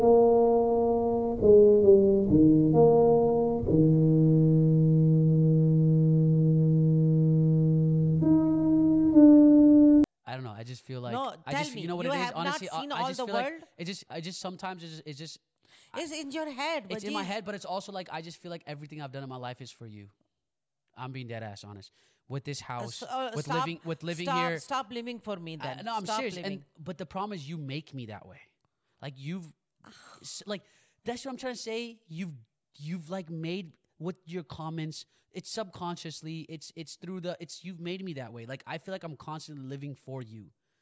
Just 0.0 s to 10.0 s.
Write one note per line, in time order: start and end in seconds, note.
0.00 1.36 A#3
1.41 1.82 G#3
1.82 2.28 G3
2.29 2.73 D#3
2.73 3.64 A#3
3.69 8.21 D#3
8.21 9.12 D#4
9.12 10.02 D4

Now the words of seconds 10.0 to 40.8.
I don't know. I just feel like No, I tell just me, you know what you it is. have not Honestly, I- seen I all just the feel like world? it just I just sometimes it's just, it's just It's in your head. it's in my head, but it's also like I just feel like everything I've done in my life is for you. I'm being dead ass honest. With this house, Uh, uh, with stop- living, with living stop, here. Stop living for me I- then. no, I'm Stop serious. living. And but the problem is, you make me that way. Like you've, like that's what I'm trying to say. You've you've like made with your comments. It's subconsciously. It's it's through the. It's you've made me that way. Like I feel like I'm constantly living for you.